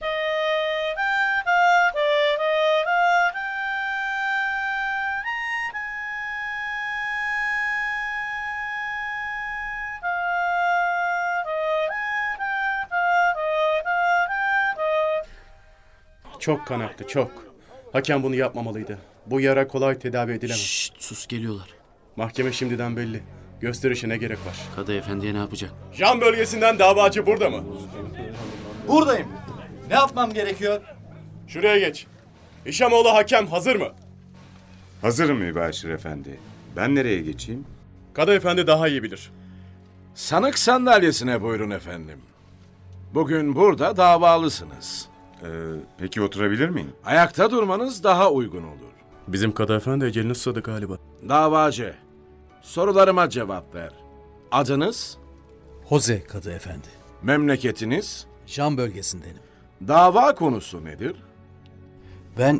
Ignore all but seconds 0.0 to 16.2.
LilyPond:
\new Staff \with { instrumentName = "clarinet" } { \time 4/4 \tempo 4 = 126 dis''2 g''4 f''4 | d''4 dis''4 f''4 g''4~ | g''2. ais''4 | gis''1~ |
gis''1~ | gis''4 f''2. | dis''4 gis''4 g''4 f''4 | dis''4 f''4 g''4 dis''4 | }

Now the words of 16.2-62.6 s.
Çok kan aktı, çok. Hakem bunu yapmamalıydı. Bu yara kolay tedavi edilemez. Şşt sus geliyorlar. Mahkeme şimdiden belli. Gösterişe ne gerek var? Kadı efendiye ne yapacak? Şam bölgesinden davacı burada mı? Buradayım. Ne yapmam gerekiyor? Şuraya geç. Hişamoğlu hakem hazır mı? Hazırım Mübaşir Efendi. Ben nereye geçeyim? Kadı efendi daha iyi bilir. Sanık sandalyesine buyurun efendim. Bugün burada davalısınız. Ee, peki oturabilir miyim? Ayakta durmanız daha uygun olur. Bizim kadı efendi ecelini susadı galiba. Davacı, sorularıma cevap ver. Adınız, Hoze Kadı Efendi. memleketiniz, Şam bölgesindenim. dava konusu nedir? Ben